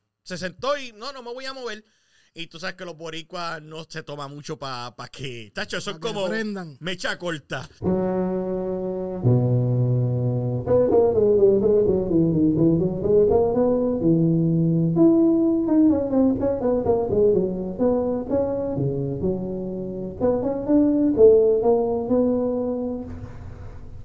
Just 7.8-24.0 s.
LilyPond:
\new Staff \with { instrumentName = "tuba" } { \time 4/4 \tempo 4 = 126 fis2. b,4~ | b,2 b8 ais8 gis8 g8 | gis8 fis8 e8 dis8 e8 fis8 gis8 ais8 | b4 e2 e'4~ |
e'8 dis'8 cis'8 c'8 cis'8 b8 ais8 gis8 | fis4 b4 cis'4 cis4 | fis2 b8 cis'8 d'4 | a4 ais4 b2 | }